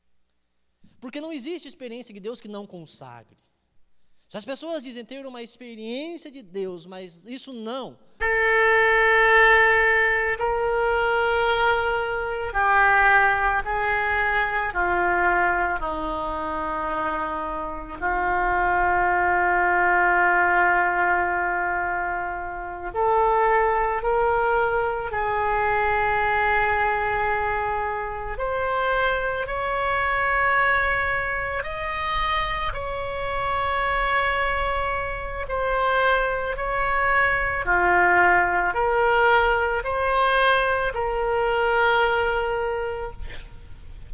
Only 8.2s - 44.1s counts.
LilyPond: \new Staff \with { instrumentName = "oboe" } { \time 4/4 \tempo 4 = 55 a'2 ais'2 | g'4 gis'4 f'4 dis'4~ | dis'4 f'2.~ | f'4. a'4 ais'4 gis'8~ |
gis'2~ gis'8 c''4 cis''8~ | cis''4. dis''4 cis''4.~ | cis''4 c''4 cis''4 f'4 | ais'4 c''4 ais'2 | }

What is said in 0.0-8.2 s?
Porque não existe experiência de Deus que não consagre. Se as pessoas dizem ter uma experiência de Deus, mas isso não